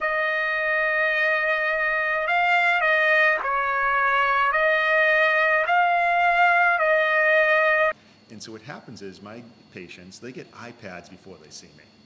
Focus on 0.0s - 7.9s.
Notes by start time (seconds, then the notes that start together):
0.01 D#5
2.26 F5
2.80 D#5
3.43 C#5
4.52 D#5
5.67 F5
6.78 D#5